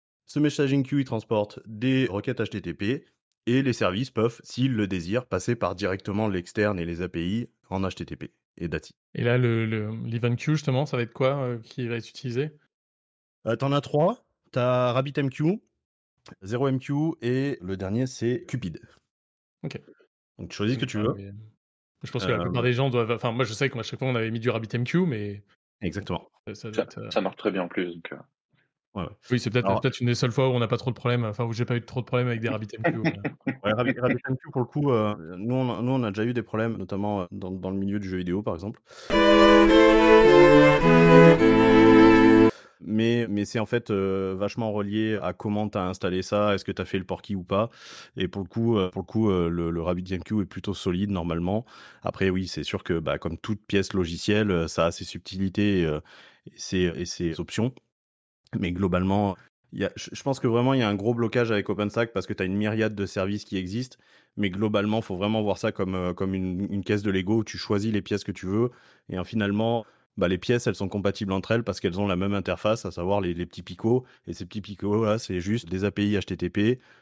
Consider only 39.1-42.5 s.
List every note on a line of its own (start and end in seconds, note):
39.10 39.69 G#3
39.10 40.23 E4
39.10 39.67 B4
39.10 39.67 D5
39.67 40.25 A3
39.67 40.80 A4
39.67 39.96 C5
39.97 40.25 B4
40.23 40.81 D3
40.23 40.51 F4
40.23 40.79 C5
40.52 40.80 D4
40.79 41.38 E3
40.79 41.08 B3
40.79 41.39 G#4
40.79 41.35 B4
41.08 41.22 C4
41.24 41.38 D4
41.38 42.50 A2
41.38 42.50 C4
41.38 42.50 E4
41.38 42.50 A4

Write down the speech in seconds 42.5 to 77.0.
Mais, mais c'est en fait euh, vachement relié à comment tu as installé ça, est-ce que tu as fait le porky ou pas. Et pour le coup, euh, pour le, coup le, le RabbitMQ est plutôt solide normalement. Après, oui, c'est sûr que bah, comme toute pièce logicielle, ça a ses subtilités et, ses, et ses options. Mais globalement, je pense que vraiment il y a un gros blocage avec OpenStack parce que tu as une myriade de services qui existent, mais globalement, faut vraiment voir ça comme euh, comme une, une caisse de Lego où tu choisis les pièces que tu veux. Et euh, finalement bah, les pièces elles sont compatibles entre elles parce qu'elles ont la même interface, à savoir les, petits picots. Et ces petits picots là, c'est juste des API HTTP